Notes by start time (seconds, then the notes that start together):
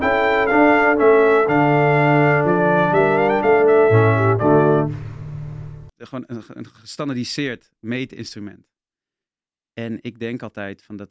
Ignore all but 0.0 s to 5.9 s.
0.00 C#4 E4 A4 G5
0.46 D4 F5
0.96 A3 C#4 E5
1.47 D3 D4 F5
2.44 F3 D5
2.92 G3 A#4 E5
3.18 F5
3.29 G5
3.42 A3 A4 F5
3.67 E5
3.90 A2 C#4
4.15 G4
4.38 D3 A3 F#4 D5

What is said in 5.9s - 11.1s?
gewoon een, een gestandardiseerd meetinstrument. En ik denk altijd van dat